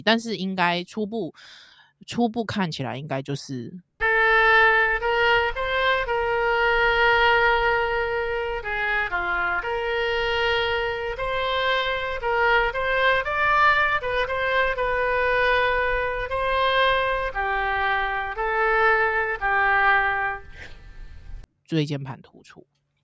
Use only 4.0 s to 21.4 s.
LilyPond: \new Staff \with { instrumentName = "oboe" } { \time 4/4 \tempo 4 = 117 a'2 ais'4 c''4 | ais'1~ | ais'4 gis'4 f'4 ais'4~ | ais'2 c''2 |
ais'4 c''4 d''4. b'8 | c''4 b'2. | c''2 g'2 | a'2 g'2 | }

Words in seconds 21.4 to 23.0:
椎间盘突出。